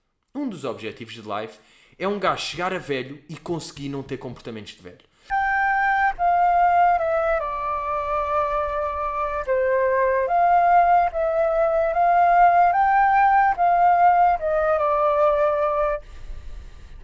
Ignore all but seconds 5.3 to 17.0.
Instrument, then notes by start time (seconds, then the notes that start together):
flute
5.30 G5
6.18 F5
6.98 E5
7.39 D5
9.46 C5
10.27 F5
11.12 E5
11.93 F5
12.72 G5
13.56 F5
14.39 D#5
14.78 D5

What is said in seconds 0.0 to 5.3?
um dos objetivos de life é um gajo chegar a velho e conseguir não ter comportamentos de velho.